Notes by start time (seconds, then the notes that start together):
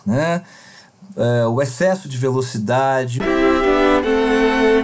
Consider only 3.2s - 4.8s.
3.20 C4 E4 G4 E5
3.64 B3 D4
4.02 A3 C4 A4 F#5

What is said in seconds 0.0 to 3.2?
né? Uh, o excesso de velocidade,